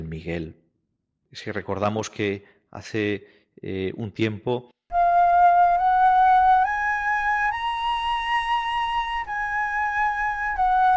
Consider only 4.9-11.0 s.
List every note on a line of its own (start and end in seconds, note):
4.90 5.77 F5
5.77 6.64 F#5
6.64 7.51 G#5
7.51 9.25 A#5
9.26 10.56 G#5
10.56 10.97 F#5